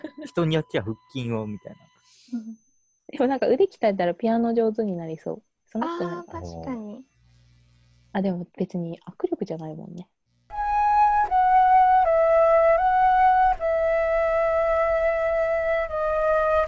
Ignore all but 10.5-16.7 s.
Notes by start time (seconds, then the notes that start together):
10.50 G#5
11.28 F#5
12.05 E5
12.77 F#5
13.59 E5
15.89 D#5